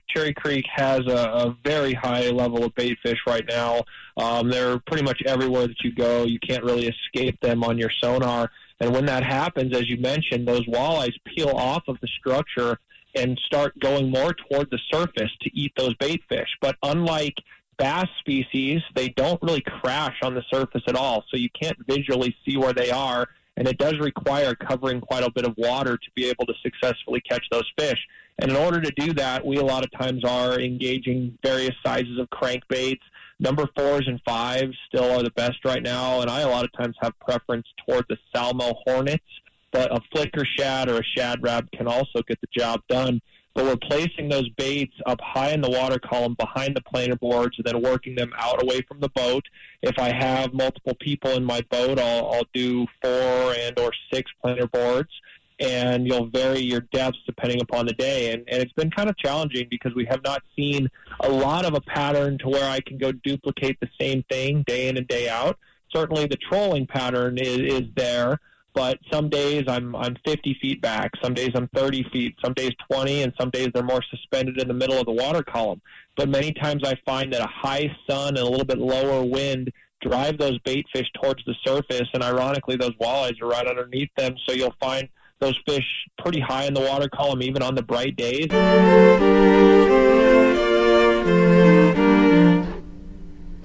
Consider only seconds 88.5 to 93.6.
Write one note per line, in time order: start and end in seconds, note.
88.50 89.16 F#3
88.50 89.19 A3
88.50 89.19 A4
88.50 88.84 D5
88.85 89.20 C5
89.16 89.85 G3
89.16 89.87 D4
89.16 90.22 G4
89.16 89.88 A#4
89.87 90.56 A3
89.87 90.56 C4
89.87 90.54 C5
90.22 91.60 F4
90.54 91.24 A#3
90.54 91.25 A#3
90.54 91.23 D5
91.24 91.93 F3
91.24 91.94 A3
91.24 91.95 C5
91.62 91.93 D#4
91.93 92.29 G3
91.93 92.29 A#3
91.93 92.62 D4
91.93 92.64 A#4
92.29 92.65 F3
92.29 92.64 D4